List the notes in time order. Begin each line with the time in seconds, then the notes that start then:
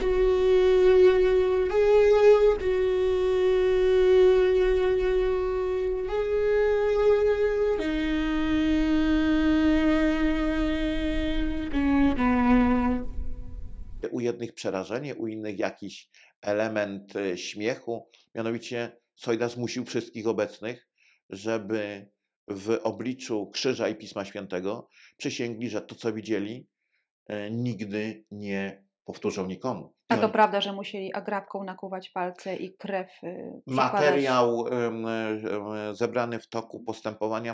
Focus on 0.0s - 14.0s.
0.00 F#4
1.70 G#4
2.60 F#4
6.08 G#4
7.79 D#4
11.72 C#4
12.16 B3